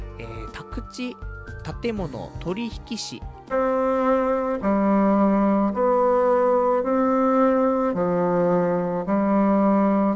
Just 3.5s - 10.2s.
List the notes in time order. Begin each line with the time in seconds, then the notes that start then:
3.50 C4
4.62 G3
5.73 B3
6.83 C4
7.94 F3
9.06 G3